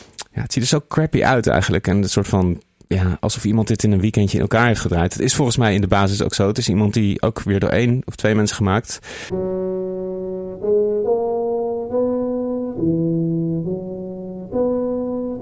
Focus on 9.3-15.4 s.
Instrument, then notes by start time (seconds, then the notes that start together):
tuba
9.30 F#3
10.61 G#3
11.04 A#3
11.90 B3
12.77 E3
13.64 F#3
14.52 B3